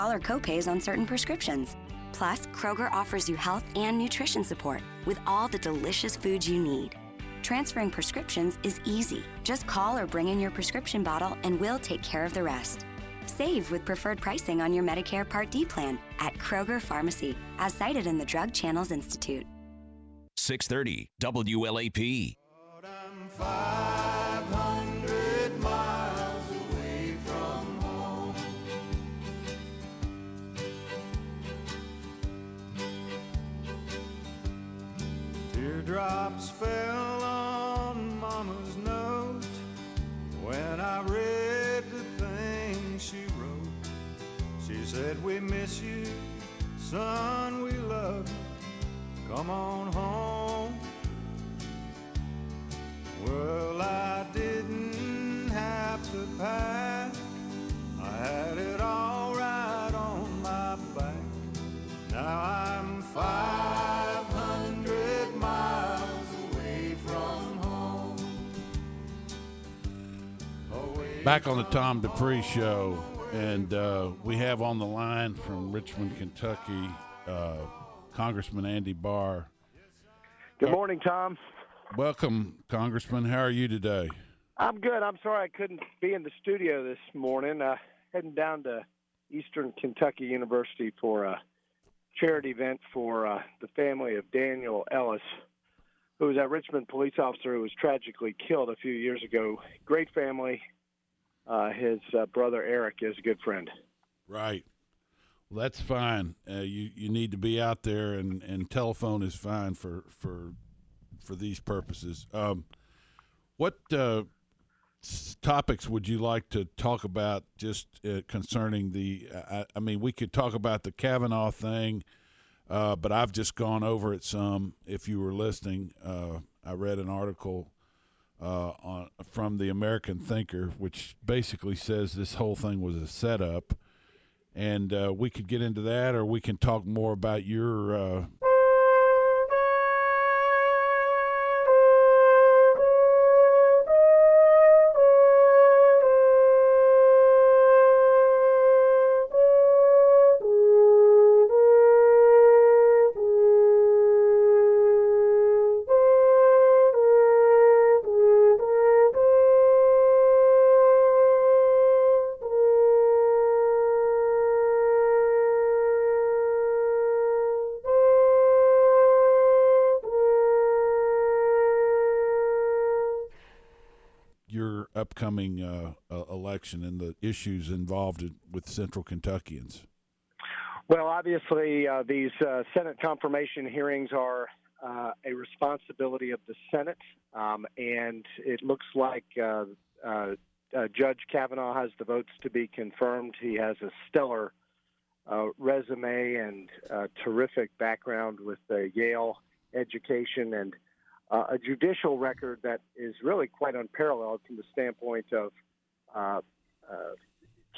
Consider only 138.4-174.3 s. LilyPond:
\new Staff \with { instrumentName = "horn" } { \time 4/4 \tempo 4 = 55 c''4 cis''2 c''4 | cis''4 dis''4 cis''4 c''4~ | c''2 cis''4 gis'4 | ais'4. gis'2~ gis'8 |
c''4 ais'4 gis'8 ais'8 c''4~ | c''2 ais'2~ | ais'2. c''4~ | c''4 ais'2. | }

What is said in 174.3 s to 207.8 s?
your upcoming uh, uh, election and the issues involved with Central Kentuckians. Well, obviously, uh, these Senate confirmation hearings are a responsibility of the Senate, um, and it looks like uh, uh, uh, Judge Kavanaugh has the votes to be confirmed. He has a stellar resume and terrific background with the Yale education and a judicial record that is really quite unparalleled from the standpoint of